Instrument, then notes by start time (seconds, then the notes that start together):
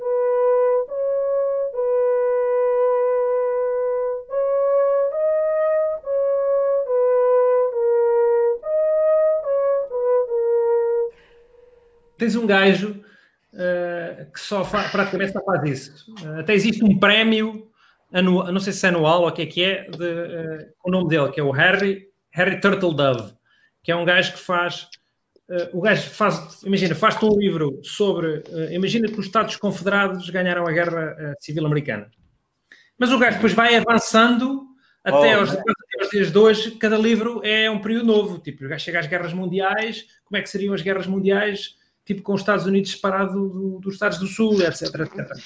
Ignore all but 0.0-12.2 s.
horn
0.00 B4
0.88 C#5
1.73 B4
4.29 C#5
5.12 D#5
6.03 C#5
6.86 B4
7.72 A#4
8.62 D#5
9.43 C#5
9.90 B4
10.27 A#4